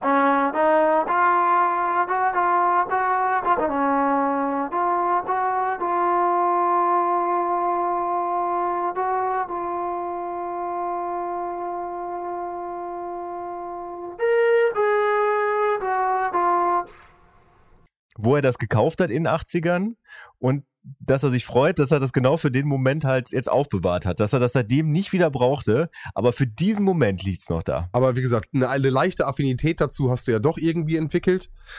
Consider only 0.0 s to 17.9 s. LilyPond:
\new Staff \with { instrumentName = "trombone" } { \time 4/4 \tempo 4 = 114 cis'4 dis'4 f'2 | fis'8 f'4 fis'4 f'16 dis'16 cis'4~ | cis'4 f'4 fis'4 f'4~ | f'1~ |
f'4 fis'4 f'2~ | f'1~ | f'2. ais'4 | gis'2 fis'4 f'4 | }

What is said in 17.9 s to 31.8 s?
wo er das gekauft hat in den 80ern und dass er sich freut, dass er das genau für den Moment halt jetzt aufbewahrt hat, dass er das seitdem nicht wieder brauchte, aber für diesen Moment liegt's noch da. Aber wie gesagt, eine, eine leichte Affinität dazu hast du ja doch irgendwie entwickelt.